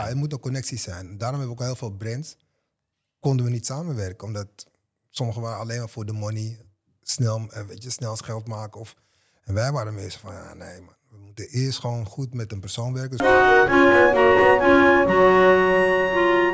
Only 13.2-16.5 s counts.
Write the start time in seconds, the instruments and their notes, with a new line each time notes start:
13.20 double bass D#4, clarinet F#4 F#5, horn C5
13.47 horn A#4
13.67 double bass C#4, clarinet F4 G#5, horn C#5
13.92 double bass B3
14.11 double bass A#3, clarinet F#4 A#5
14.39 double bass B3
14.59 double bass C#4, clarinet F4 G#5
15.06 double bass F#3, clarinet F#4 A#5
16.12 clarinet F4